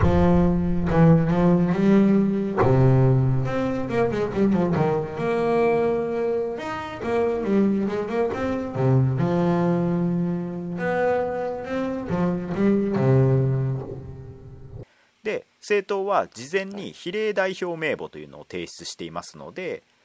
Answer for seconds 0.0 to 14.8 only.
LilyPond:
\new Staff \with { instrumentName = "double bass" } { \time 4/4 \tempo 4 = 139 f2 e4 f4 | g2 c2 | c'4 ais8 gis8 g8 f8 dis4 | ais2.~ ais16 dis'8.~ |
dis'16 ais4 g4 gis8 ais8 c'8.~ | c'16 c4 f2~ f8.~ | f4 b2 c'4 | f4 g4 c2 | }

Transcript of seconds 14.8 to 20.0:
で政党は事前に比例代表名簿というのを提出していますので